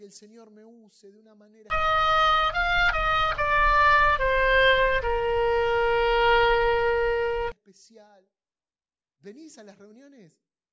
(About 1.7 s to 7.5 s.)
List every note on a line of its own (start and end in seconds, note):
1.70 2.53 D#5
2.53 2.92 F5
2.92 3.34 D#5
3.37 4.18 D5
4.18 5.02 C5
5.02 7.52 A#4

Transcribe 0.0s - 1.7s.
el Señor me use de una manera